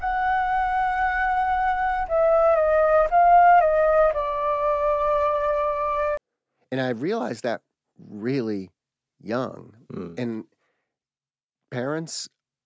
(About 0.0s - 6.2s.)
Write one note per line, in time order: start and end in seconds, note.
0.00 2.07 F#5
2.08 2.55 E5
2.55 3.07 D#5
3.10 3.60 F5
3.60 4.12 D#5
4.13 6.17 D5